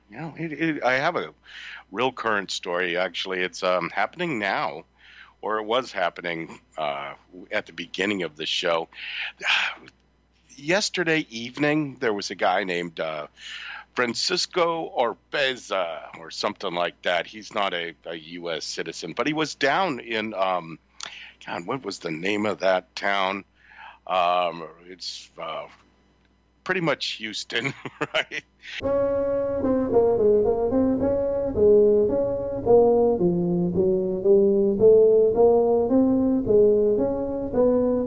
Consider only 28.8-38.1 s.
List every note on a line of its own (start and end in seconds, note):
28.82 29.63 C#4
29.63 29.90 C4
29.92 30.18 A#3
30.18 30.44 G#3
30.44 30.71 A#3
30.71 30.98 C4
31.00 31.54 C#4
31.55 32.08 G#3
32.08 32.63 C#4
32.66 33.18 A#3
33.18 33.73 F3
33.74 34.23 F#3
34.23 34.77 G3
34.79 35.33 A3
35.34 35.89 A#3
35.89 36.43 C4
36.46 36.97 G#3
36.97 37.52 C#4
37.53 38.06 B3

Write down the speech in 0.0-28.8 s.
Know, it, it, I have a real current story. Actually, it's um, happening now, or it was happening uh, at the beginning of the show. Yesterday evening, there was a guy named uh, Francisco Oropeza or something like that. He's not a, a U.S. citizen, but he was down in, um, God, what was the name of that town? Um, it's uh, pretty much Houston, right?